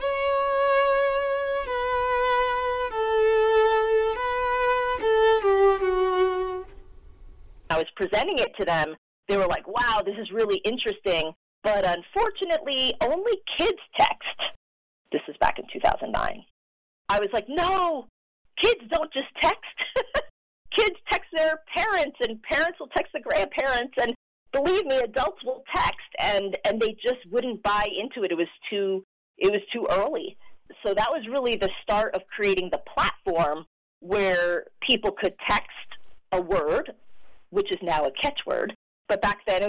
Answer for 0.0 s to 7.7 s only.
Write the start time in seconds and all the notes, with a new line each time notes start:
0.00 C#5
1.66 B4
2.90 A4
4.15 B4
5.01 A4
5.41 G4
5.81 F#4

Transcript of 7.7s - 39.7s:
I was presenting it to them, they were like, wow, this is really interesting. But unfortunately, only kids text. This is back in 2009. I was like, no, kids don't just text. kids text their parents, and parents will text the grandparents, and believe me, adults will text, and and they just wouldn't buy into it. It was too it was too early. So that was really the start of creating the platform where people could text a word, which is now a catchword. But back then it